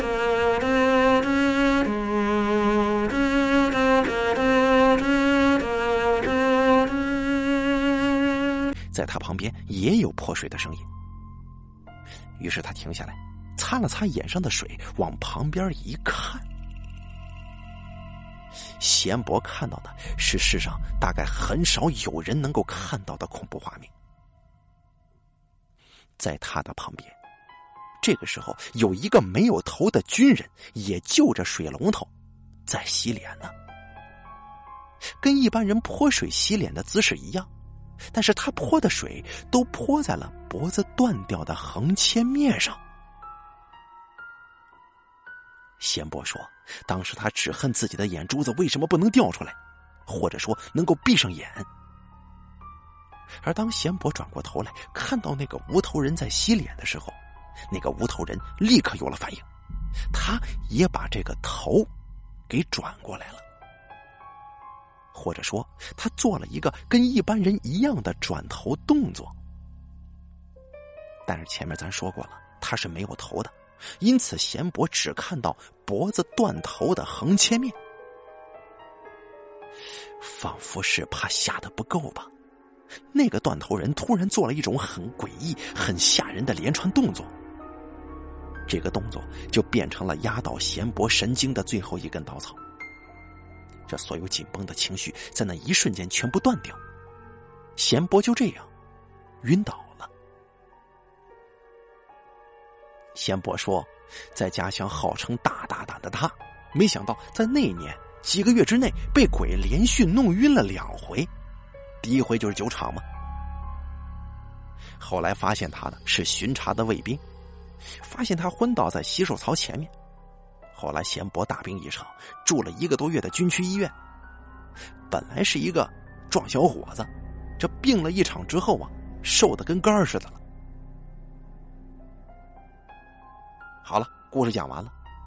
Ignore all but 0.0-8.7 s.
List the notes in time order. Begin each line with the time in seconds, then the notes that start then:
0.00 A#3
0.61 C4
1.23 C#4
1.85 G#3
3.10 C#4
3.72 C4
4.07 A#3
4.36 C4
4.99 C#4
5.60 A#3
6.25 C4
6.88 C#4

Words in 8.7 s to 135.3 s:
在他旁边也有泼水的声音。于是他停下来，擦了擦眼上的水，往旁边一看。贤伯看到的是世上大概很少有人能够看到的恐怖画面。在他的旁边，这个时候有一个没有头的军人也就着水龙头在洗脸呢，跟一般人泼水洗脸的姿势一样，但是他泼的水都泼在了脖子断掉的横切面上。贤伯说：“当时他只恨自己的眼珠子为什么不能掉出来，或者说能够闭上眼。”而当贤伯转过头来看到那个无头人在洗脸的时候，那个无头人立刻有了反应，他也把这个头给转过来了，或者说他做了一个跟一般人一样的转头动作。但是前面咱说过了，他是没有头的。因此，贤伯只看到脖子断头的横切面，仿佛是怕吓得不够吧。那个断头人突然做了一种很诡异、很吓人的连串动作，这个动作就变成了压倒贤伯神经的最后一根稻草。这所有紧绷的情绪在那一瞬间全部断掉，贤伯就这样晕倒了。贤伯说，在家乡号称大大胆的他，没想到在那年几个月之内被鬼连续弄晕了两回。第一回就是酒场嘛。后来发现他的是巡查的卫兵，发现他昏倒在洗手槽前面。后来贤伯大病一场，住了一个多月的军区医院。本来是一个壮小伙子，这病了一场之后啊，瘦的跟杆儿似的了。好了，故事讲完了，